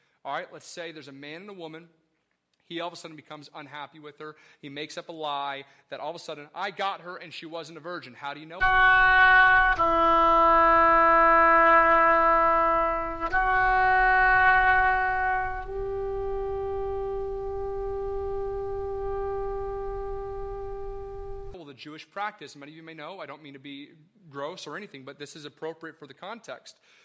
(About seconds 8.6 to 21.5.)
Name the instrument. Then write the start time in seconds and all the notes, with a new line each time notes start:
oboe
8.60 F#4
9.77 E4
13.31 F#4
15.65 G4